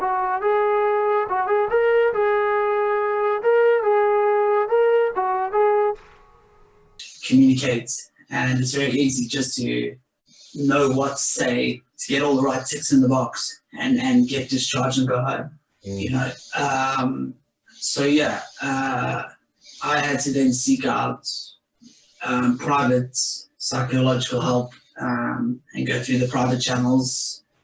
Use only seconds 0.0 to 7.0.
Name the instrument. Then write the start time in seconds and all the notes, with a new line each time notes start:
trombone
0.00 F#4
0.41 G#4
1.29 F#4
1.47 G#4
1.70 A#4
2.13 G#4
3.42 A#4
3.83 G#4
4.68 A#4
5.15 F#4
5.52 G#4